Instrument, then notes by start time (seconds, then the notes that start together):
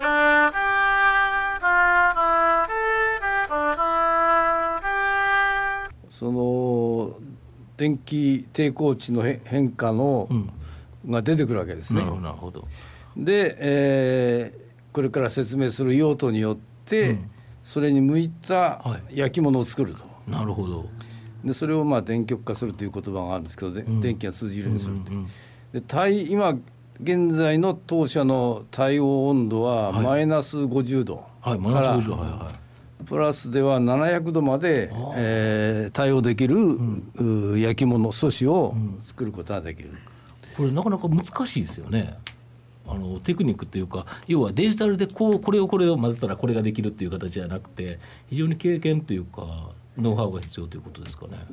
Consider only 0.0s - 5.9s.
oboe
0.00 D4
0.53 G4
1.61 F4
2.14 E4
2.68 A4
3.20 G4
3.49 D4
3.75 E4
4.81 G4